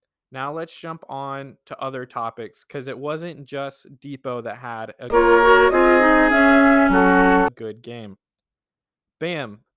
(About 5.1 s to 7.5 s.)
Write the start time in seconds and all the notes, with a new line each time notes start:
5.10 A#3 F4 A#4 C#5
5.41 F#4
5.70 C4 F4 G#4 D#5
6.00 D#4
6.29 C#4 E5
6.89 F#3 F#4 A4